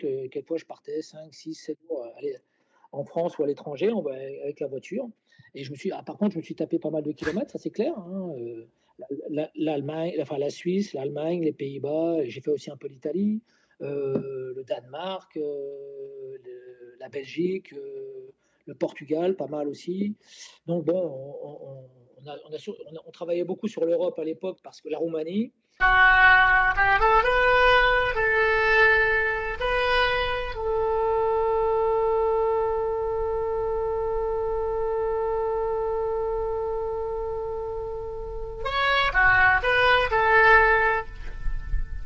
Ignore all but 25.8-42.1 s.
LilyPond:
\new Staff \with { instrumentName = "oboe" } { \time 4/4 \tempo 4 = 126 fis'2 g'8 a'8 b'4~ | b'4 a'2. | b'2 a'2~ | a'1~ |
a'1~ | a'1~ | a'2. cis''4 | fis'4 b'4 a'2 | }